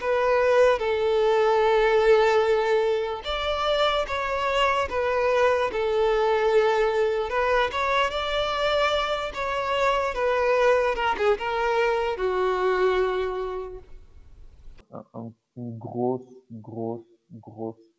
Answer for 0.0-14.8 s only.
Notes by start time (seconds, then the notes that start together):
0.00 B4
0.79 A4
3.24 D5
4.07 C#5
4.89 B4
5.72 A4
7.29 B4
7.71 C#5
8.10 D5
9.34 C#5
10.14 B4
10.95 A#4
11.17 G#4
11.38 A#4
12.16 F#4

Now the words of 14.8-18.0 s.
un, une grosse, grosse, grosse,